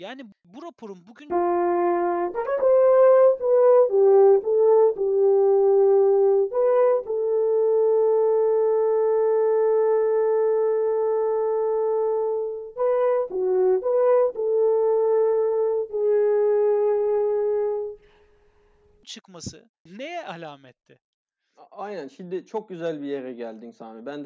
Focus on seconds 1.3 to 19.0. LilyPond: \new Staff \with { instrumentName = "horn" } { \time 4/4 \tempo 4 = 115 f'2 ais'16 cis''16 c''4. | b'4 g'4 a'4 g'4~ | g'2 b'4 a'4~ | a'1~ |
a'1~ | a'2 b'4 fis'4 | b'4 a'2. | gis'1 | }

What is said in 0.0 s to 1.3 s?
Yani bu raporun bugün